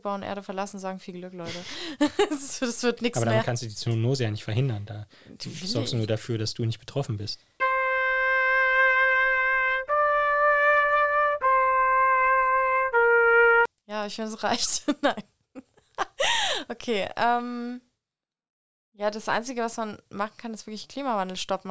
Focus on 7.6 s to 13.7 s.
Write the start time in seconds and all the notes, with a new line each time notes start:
7.60 C5
9.88 D5
11.41 C5
12.93 A#4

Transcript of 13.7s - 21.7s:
Ja, ich finde, es reicht. Nein. okay, ähm. Ja, das Einzige, was man machen kann, ist wirklich Klimawandel stoppen.